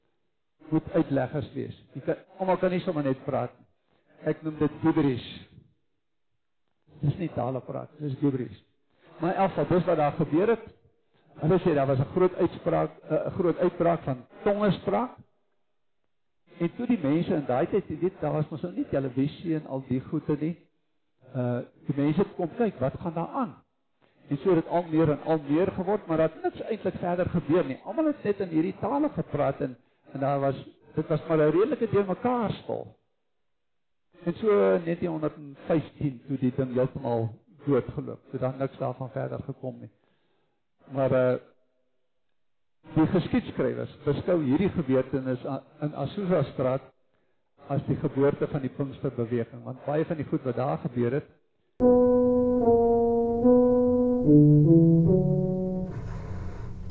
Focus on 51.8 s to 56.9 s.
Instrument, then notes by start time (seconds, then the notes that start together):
tuba
51.80 B3
52.60 A#3
53.42 B3
54.24 D3
54.64 E3
55.06 F#3